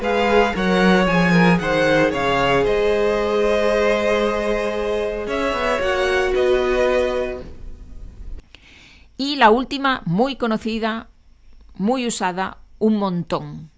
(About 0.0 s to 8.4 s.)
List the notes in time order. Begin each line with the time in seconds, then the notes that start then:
0.00 G#3 G#4 B4 F5
0.53 F#3 A#4 C#5 F#5
1.06 F3 G#4 G#5
1.31 A#4
1.58 D#3 C5 F#5
2.11 C#3 C#5 F5
2.63 G#3 C5 D#5
5.27 C#4 C#5 E5
5.52 B3
5.80 A#3 F#4 F#5
6.32 B3 B4 D#5